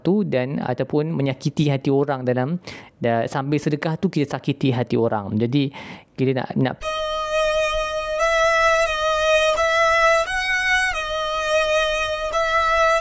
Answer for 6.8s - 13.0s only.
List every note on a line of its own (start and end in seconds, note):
6.82 8.19 D#5
8.19 8.86 E5
8.86 9.55 D#5
9.56 10.25 E5
10.26 10.93 F#5
10.93 12.31 D#5
12.32 13.00 E5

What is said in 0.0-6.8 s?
tu dan ataupun menyakiti hati orang dalam dan sambil sedekah tu kita sakiti hati orang. Jadi kita nak nak